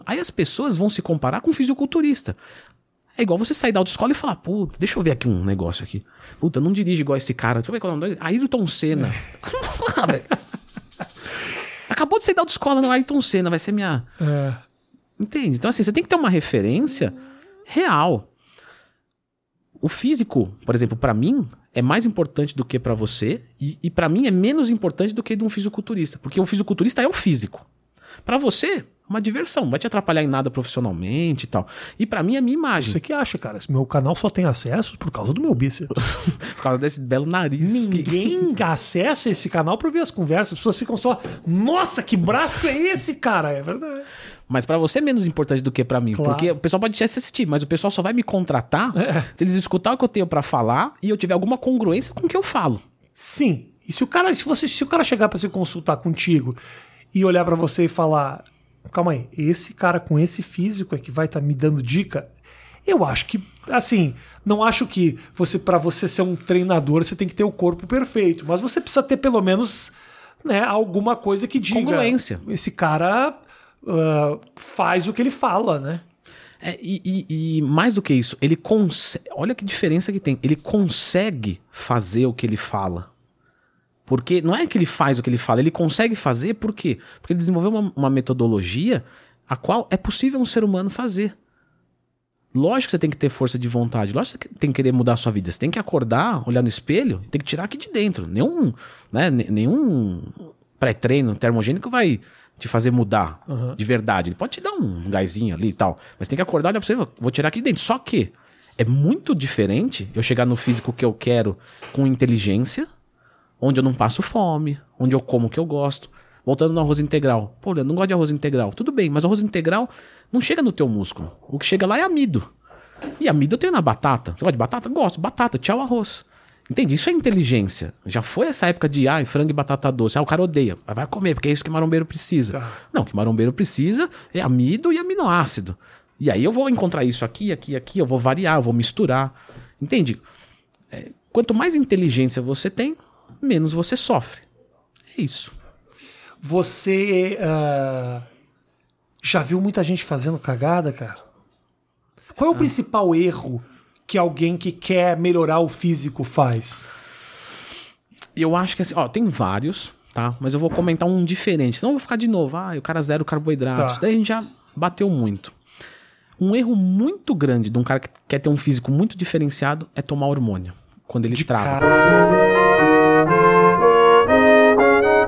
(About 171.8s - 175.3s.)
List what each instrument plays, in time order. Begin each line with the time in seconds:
171.80 tuba D#3, trombone D#4, horn F#4, trumpet A#4
172.05 tuba F3, horn G#4
172.28 tuba F#3, horn A#4, trumpet D#5
172.53 trombone F4
172.77 tuba D#3, trombone F#4
173.26 tuba F3, trombone F4, horn A4, trumpet C5
173.77 tuba A#3, horn A#4, trumpet C#5
174.25 tuba C4, trombone D#4, horn G#4, trumpet D#5
174.77 tuba C#4, trombone C#4, trumpet F5
175.01 trombone D#4, trumpet F#5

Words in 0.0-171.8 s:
Aí as pessoas vão se comparar com um fisiculturista. É igual você sair da autoescola e falar, puta, deixa eu ver aqui um negócio aqui. Puta, não dirige igual esse cara. Deixa eu ver qual é o nome dele. Ayrton Senna. ah, Acabou de sair da autoescola, não, Ayrton Senna, vai ser minha. É. Entende? Então, assim, você tem que ter uma referência real. O físico, por exemplo, para mim, é mais importante do que para você, e, e para mim é menos importante do que de um fisiculturista, porque o fisiculturista é o físico. Para você, uma diversão, não vai te atrapalhar em nada profissionalmente e tal. E para mim é minha imagem. Você que acha, cara? Esse meu canal só tem acesso por causa do meu bíceps. por causa desse belo nariz. Ninguém que... acessa esse canal para ver as conversas. As pessoas ficam só, nossa, que braço é esse, cara? É verdade. Mas para você é menos importante do que para mim, claro. porque o pessoal pode te assistir, mas o pessoal só vai me contratar é. se eles escutar o que eu tenho para falar e eu tiver alguma congruência com o que eu falo. Sim. E se o cara, se você, se o cara chegar para se consultar contigo e olhar para você e falar, calma aí, esse cara com esse físico é que vai estar tá me dando dica. Eu acho que, assim, não acho que você para você ser um treinador você tem que ter o corpo perfeito, mas você precisa ter pelo menos né, alguma coisa que diga. Congruência. Esse cara uh, faz o que ele fala, né? É, e, e, e, mais do que isso, ele consegue. Olha que diferença que tem. Ele consegue fazer o que ele fala. Porque não é que ele faz o que ele fala, ele consegue fazer por quê? Porque ele desenvolveu uma, uma metodologia a qual é possível um ser humano fazer. Lógico que você tem que ter força de vontade, lógico que você tem que querer mudar a sua vida. Você tem que acordar, olhar no espelho, tem que tirar aqui de dentro. Nenhum, né, nenhum pré-treino termogênico vai te fazer mudar uhum. de verdade. Ele pode te dar um gásinho ali e tal, mas tem que acordar, olhar pra você, vou tirar aqui de dentro. Só que é muito diferente eu chegar no físico que eu quero com inteligência, onde eu não passo fome, onde eu como o que eu gosto. Voltando no arroz integral. Pô, eu não gosto de arroz integral. Tudo bem, mas arroz integral não chega no teu músculo. O que chega lá é amido. E amido eu tenho na batata. Você gosta de batata? Gosto. Batata, tchau arroz. Entende? Isso é inteligência. Já foi essa época de ah, frango e batata doce. Ah, o cara odeia. Mas vai comer, porque é isso que marombeiro precisa. Tá. Não, o que marombeiro precisa é amido e aminoácido. E aí eu vou encontrar isso aqui, aqui, aqui, eu vou variar, eu vou misturar. Entende? É, quanto mais inteligência você tem, menos você sofre. É isso. Você uh, já viu muita gente fazendo cagada, cara? Qual é o ah. principal erro que alguém que quer melhorar o físico faz? Eu acho que assim, ó, tem vários, tá? Mas eu vou comentar um diferente. Senão eu vou ficar de novo. Ah, o cara zero carboidratos. Tá. Daí a gente já bateu muito. Um erro muito grande de um cara que quer ter um físico muito diferenciado é tomar hormônio. Quando ele de trava, cara.